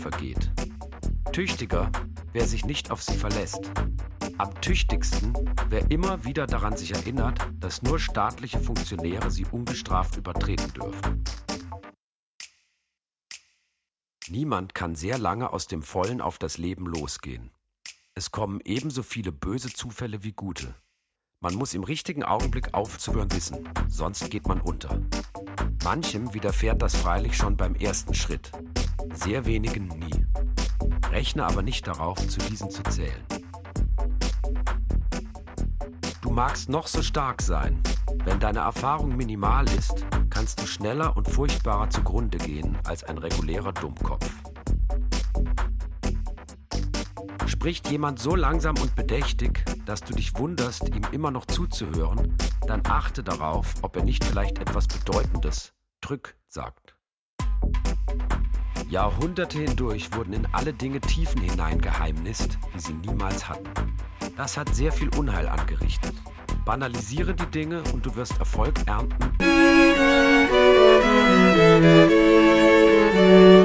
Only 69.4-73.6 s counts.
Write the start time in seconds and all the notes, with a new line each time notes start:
69.40 C#4 E4 C#5 G#5
69.95 A#3 C#4 F#5
70.47 B3 F#4 B4 D5
70.74 A3
71.01 G#3 B3 E5
71.27 F#3
71.51 E3 E4 A4
71.81 G#4 D5
72.07 A3 A4 C#5
72.89 G#3
73.12 F#3 F#4 D5